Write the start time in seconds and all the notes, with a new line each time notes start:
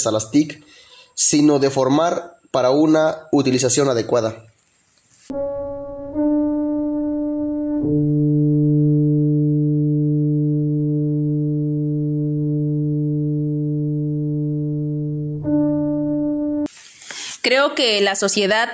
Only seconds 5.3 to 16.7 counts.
5.30 C#4
6.13 D4
7.82 D3
15.43 D4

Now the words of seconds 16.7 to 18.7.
Creo que la sociedad